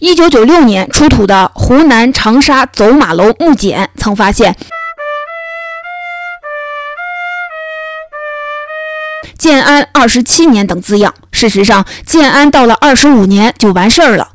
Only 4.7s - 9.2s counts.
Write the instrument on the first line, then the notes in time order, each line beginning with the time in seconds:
trumpet
4.70 E5
4.98 D5
5.26 E5
5.83 F5
6.43 D5
6.96 F5
7.49 D#5
8.12 D5
8.66 D#5